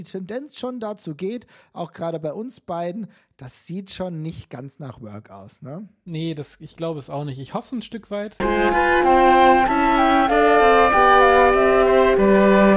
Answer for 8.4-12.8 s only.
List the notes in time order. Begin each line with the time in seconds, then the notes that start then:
8.40 G#3 F4 C5 G#5
8.72 F4 B4
9.02 C4 C5 G5
9.66 C#4 E4 E5 A5
9.97 G5
10.28 D4 A4 D5 F5
10.60 C4
10.92 B3 G4 G5
11.20 F5
11.53 C4 E5
11.85 C5
12.17 G3 B4 D5